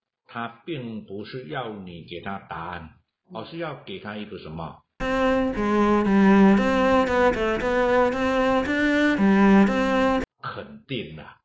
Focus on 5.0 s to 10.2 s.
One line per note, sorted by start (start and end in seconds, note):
5.00 5.52 C4
5.55 6.05 G#3
6.05 6.57 G3
6.57 7.07 C4
7.07 7.33 B3
7.34 7.60 A3
7.61 8.12 B3
8.12 8.65 C4
8.66 9.18 D4
9.18 9.67 G3
9.67 10.20 C4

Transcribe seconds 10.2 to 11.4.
肯定啦。